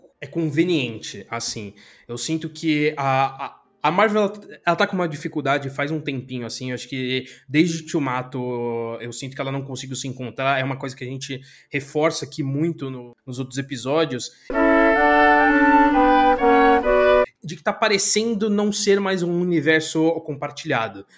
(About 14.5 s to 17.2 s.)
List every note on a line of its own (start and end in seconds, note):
14.50 14.94 C#4
14.50 14.94 E4
14.50 15.91 A4
14.50 14.95 E5
14.94 16.36 D4
14.94 15.48 D4
14.94 15.38 F#5
15.39 15.49 G5
15.48 15.92 C#4
15.48 15.92 A5
15.91 16.37 B3
15.91 16.35 B4
15.91 16.36 G5
16.37 16.81 A#3
16.37 16.81 C#4
16.37 16.80 C#5
16.37 16.82 F#5
16.81 17.24 B3
16.81 17.24 F#4
16.81 17.24 B4
16.81 17.24 D5